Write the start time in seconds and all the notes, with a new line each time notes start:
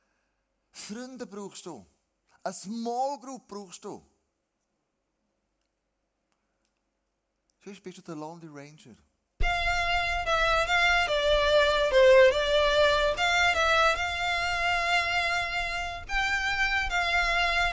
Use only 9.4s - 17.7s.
9.42 F5
10.25 E5
10.66 F5
11.07 D5
11.91 C5
12.31 D5
13.17 F5
13.54 E5
13.95 F5
16.08 G5
16.89 F5